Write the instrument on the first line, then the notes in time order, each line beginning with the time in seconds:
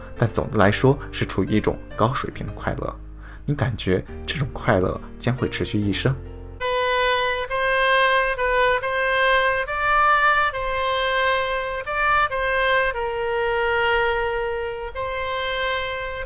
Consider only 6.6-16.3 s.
oboe
6.60 B4
7.49 C5
8.37 B4
8.81 C5
9.67 D5
10.52 C5
11.86 D5
12.30 C5
12.94 A#4
14.95 C5